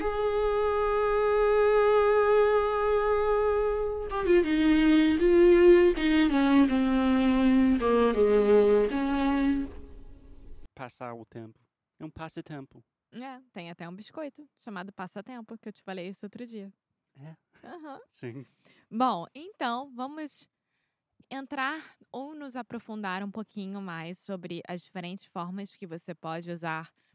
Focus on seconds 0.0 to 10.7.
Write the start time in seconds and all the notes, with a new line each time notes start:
0.00 G#4
4.10 G4
4.26 F4
4.43 D#4
5.20 F4
5.96 D#4
6.30 C#4
6.68 C4
7.80 A#3
8.14 G#3
8.91 C#4